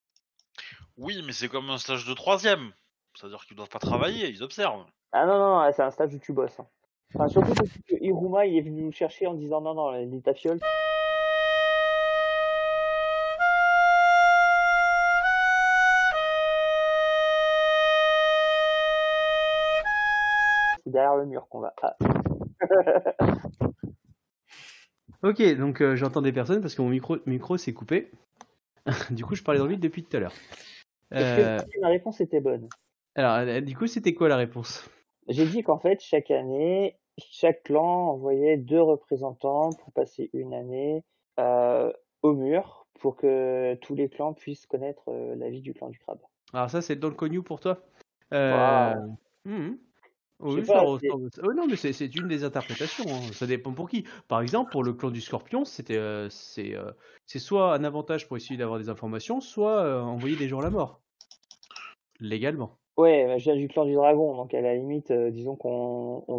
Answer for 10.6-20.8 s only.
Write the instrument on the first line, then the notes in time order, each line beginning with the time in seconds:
clarinet
10.61 D#5
13.38 F5
15.22 F#5
16.12 D#5
19.83 G#5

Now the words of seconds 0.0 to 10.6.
Oui, mais c'est comme un stage de troisième. C'est-à-dire qu'ils doivent pas travailler, ils observent. Ah non, non, non, c'est un stage où tu bosses. hein. Enfin, surtout que Iruma il est venu nous chercher en disant non, non, les tafioles,